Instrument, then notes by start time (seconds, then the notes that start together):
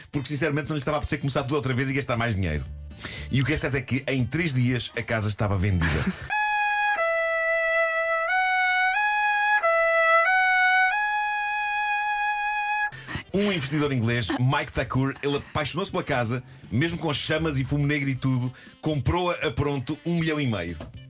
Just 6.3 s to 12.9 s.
trumpet
6.30 G#5
6.97 E5
8.28 F#5
8.94 G#5
9.62 E5
10.25 F#5
10.91 G#5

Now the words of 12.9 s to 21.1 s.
Um investidor inglês, Mike Thakur, ele apaixonou-se pela casa, mesmo com chamas e fumo negro e tudo, comprou-a a pronto um milhão e meio.